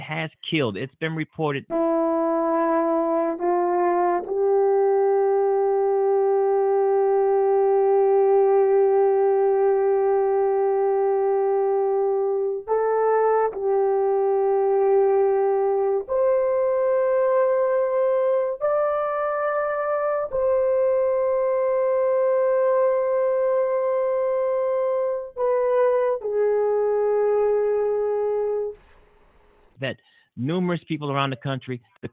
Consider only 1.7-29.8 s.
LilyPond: \new Staff \with { instrumentName = "horn" } { \time 4/4 \tempo 4 = 71 e'2 f'4 g'4~ | g'1~ | g'1~ | g'4 a'4 g'2~ |
g'4 c''2. | d''2 c''2~ | c''1 | b'4 gis'2. | }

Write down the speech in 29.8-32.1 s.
that numerous people around the country, the